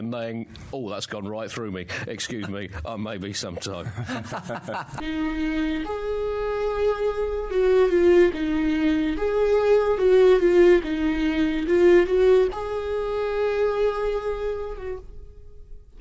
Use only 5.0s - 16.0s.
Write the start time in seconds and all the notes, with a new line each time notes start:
5.00 D#4
5.84 G#4
7.50 F#4
7.89 F4
8.33 D#4
9.17 G#4
9.98 F#4
10.39 F4
10.83 D#4
11.67 F4
12.06 F#4
12.52 G#4
14.77 F#4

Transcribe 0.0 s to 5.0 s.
and saying, Oh, that's gone right through me. Excuse me, I uh, may be sometime.